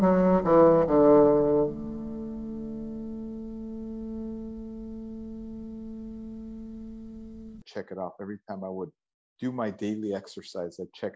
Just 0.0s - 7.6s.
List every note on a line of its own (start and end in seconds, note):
0.00 0.41 F#3
0.44 0.85 E3
0.87 1.66 D3
1.66 7.62 A3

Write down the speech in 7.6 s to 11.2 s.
check it off. Every time I would do my daily exercise, I check